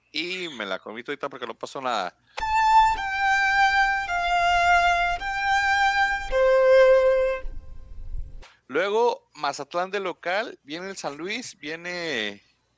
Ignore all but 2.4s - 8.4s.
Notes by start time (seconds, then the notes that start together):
2.40 A5
2.97 G5
4.07 F5
5.19 G5
6.30 C5